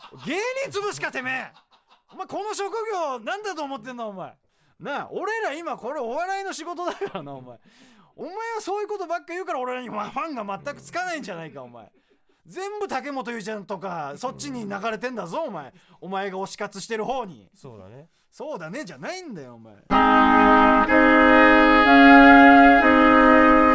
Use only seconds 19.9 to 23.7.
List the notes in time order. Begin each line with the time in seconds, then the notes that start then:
19.90 G#3 C4 D#4 G#4
20.87 C4 D#4 G#4 D#5
21.84 C#4 F5
22.78 C4 D#4 D#5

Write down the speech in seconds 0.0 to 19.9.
芸人潰しかてめえ。お前この職業なんだと思ってんだお前。なあ俺ら今これお笑いの仕事だからなお前。お前はそういうことばっか言うから俺らにファンが全くつかないんじゃないかお前。全部竹本ゆうちゃんとかそっちに流れてんだぞお前。お前が推し活してる方に。そうだね。そうだねじゃないんだよお前。